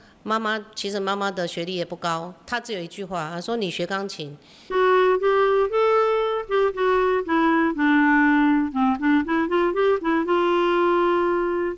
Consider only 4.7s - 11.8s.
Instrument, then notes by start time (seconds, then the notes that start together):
clarinet
4.70 F#4
5.19 G4
5.69 A4
6.48 G4
6.74 F#4
7.25 E4
7.75 D4
8.72 C4
8.99 D4
9.24 E4
9.48 F4
9.73 G4
10.01 E4
10.25 F4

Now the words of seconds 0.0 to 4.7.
妈妈，其实妈妈的学历也不高，她只有一句话，她说：“你学钢琴。”